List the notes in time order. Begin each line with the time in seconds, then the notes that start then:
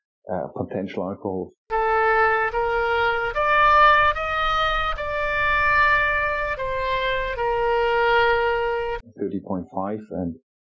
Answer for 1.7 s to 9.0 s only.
1.70 A4
2.52 A#4
3.34 D5
4.14 D#5
4.96 D5
6.57 C5
7.36 A#4